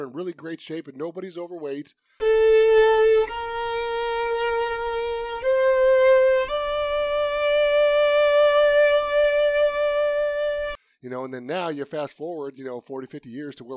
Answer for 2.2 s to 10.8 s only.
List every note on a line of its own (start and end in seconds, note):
2.20 3.27 A4
3.27 5.41 A#4
5.42 6.48 C5
6.48 10.75 D5